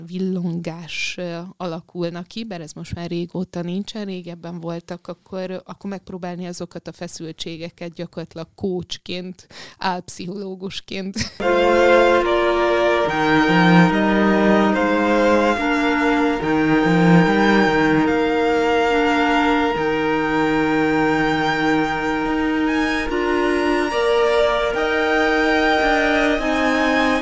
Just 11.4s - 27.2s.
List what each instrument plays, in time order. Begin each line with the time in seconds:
11.40 cello A3, clarinet F4, violin C5 F5
12.21 cello A#3, violin A#4 D5
13.06 cello D#3, clarinet D#4, violin G5
13.48 cello F3
13.90 cello G3, violin D#5
14.73 cello G#3, violin C5 F5
15.56 cello A#3, clarinet D4, violin A#4
16.40 cello D#3, clarinet D#4, violin G5
16.84 cello F3
17.26 cello G3
17.67 cello D#3
18.06 cello A#3, violin F5
18.89 clarinet D4
19.73 cello D#3, clarinet D#4, violin G5
22.25 cello D#4
22.66 violin G#5
23.08 cello D4, clarinet F4, violin A#5
23.90 cello A#3, clarinet A#4, violin D5
24.74 cello D#4, violin D#5 G5
25.81 cello D4
26.38 cello C4, clarinet D#4, violin G#5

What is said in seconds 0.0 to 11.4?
villongás alakulna ki, mert ez most már régóta nincsen, régebben voltak, akkor, akkor megpróbálni azokat a feszültségeket gyakorlatilag kócsként, álpszichológusként